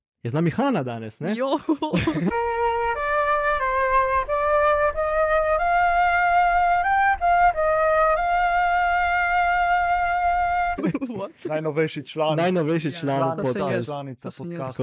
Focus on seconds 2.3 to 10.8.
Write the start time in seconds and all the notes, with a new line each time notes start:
2.30 A#4
2.95 D5
3.59 C5
4.27 D5
4.94 D#5
5.58 F5
6.83 G5
7.20 F5
7.54 D#5
8.15 F5